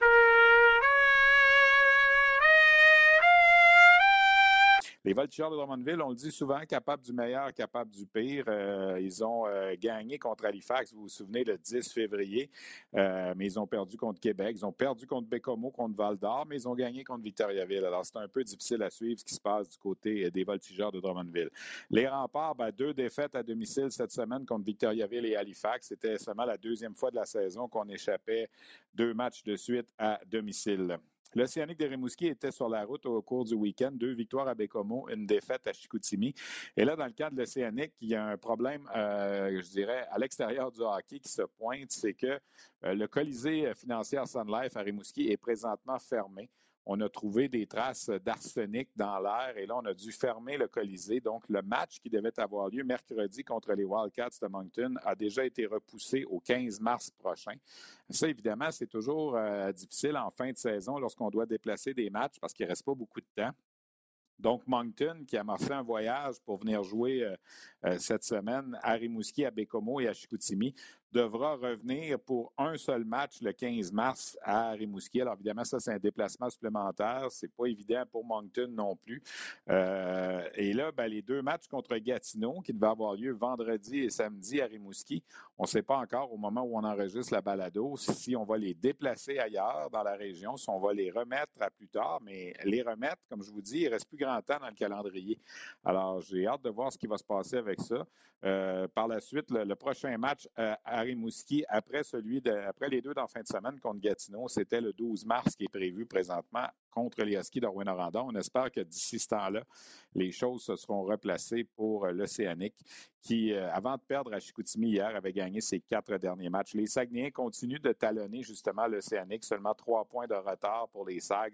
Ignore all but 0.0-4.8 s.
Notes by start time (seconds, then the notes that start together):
0.01 A#4
0.81 C#5
2.40 D#5
3.21 F5
3.99 G5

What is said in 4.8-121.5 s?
Les Voltigeurs de Drummondville, on le dit souvent, capables du meilleur, capables du pire. Euh, ils ont euh, gagné contre Halifax, vous vous souvenez, le 10 février, euh, mais ils ont perdu contre Québec. Ils ont perdu contre Bécomo, contre Val-d'Or, mais ils ont gagné contre Victoriaville. Alors, c'est un peu difficile à suivre ce qui se passe du côté des Voltigeurs de Drummondville. Les remparts, ben, deux défaites à domicile cette semaine contre Victoriaville et Halifax. C'était seulement la deuxième fois de la saison qu'on échappait deux matchs de suite à domicile. L'Océanique de Rimouski était sur la route au cours du week-end. Deux victoires à Bécomo, une défaite à Chicoutimi. Et là, dans le cas de l'Océanique, il y a un problème, euh, je dirais, à l'extérieur du hockey qui se pointe, c'est que euh, le Colisée financier Sun Life à Rimouski est présentement fermé on a trouvé des traces d'arsenic dans l'air et là, on a dû fermer le Colisée. Donc, le match qui devait avoir lieu mercredi contre les Wildcats de Moncton a déjà été repoussé au 15 mars prochain. Ça, évidemment, c'est toujours euh, difficile en fin de saison lorsqu'on doit déplacer des matchs parce qu'il ne reste pas beaucoup de temps. Donc, Moncton, qui a amorcé un voyage pour venir jouer euh, euh, cette semaine à Rimouski, à Bécomo et à Chicoutimi, devra revenir pour un seul match le 15 mars à Rimouski. Alors évidemment, ça, c'est un déplacement supplémentaire. C'est pas évident pour Moncton non plus. Euh, et là, ben, les deux matchs contre Gatineau qui devaient avoir lieu vendredi et samedi à Rimouski, on ne sait pas encore au moment où on enregistre la balado si on va les déplacer ailleurs dans la région, si on va les remettre à plus tard. Mais les remettre, comme je vous dis, il reste plus grand temps dans le calendrier. Alors, j'ai hâte de voir ce qui va se passer avec ça. Euh, par la suite, le, prochain match euh, à Rimouski après celui de, après les deux d'en fin de semaine contre Gatineau. C'était le 12 mars qui est prévu présentement contre les Huskies de On espère que d'ici ce temps-là, les choses se seront replacées pour l'Océanique qui, euh, avant de perdre à Chicoutimi hier, avait gagné ses quatre derniers matchs. Les Saguenayens continuent de talonner justement l'Océanique, seulement trois points de retard pour les Sags